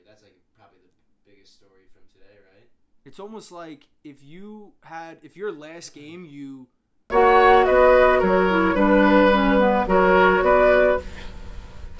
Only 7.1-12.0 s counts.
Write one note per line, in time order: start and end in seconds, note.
7.10 7.66 A#3
7.10 8.49 F#4
7.10 7.66 C#5
7.10 7.65 F#5
7.65 8.22 B3
7.65 8.19 B4
7.65 8.20 D#5
8.19 8.75 F#3
8.19 8.74 A#4
8.19 8.76 C#5
8.49 8.75 E4
8.74 9.86 G3
8.74 9.30 D4
8.74 9.85 B4
8.74 9.87 B4
9.31 9.58 C#4
9.58 9.86 B3
9.87 10.42 F#3
9.87 10.98 F#4
9.87 10.43 A#4
9.87 10.44 C#5
10.42 10.97 B3
10.42 10.99 B4
10.42 10.99 D5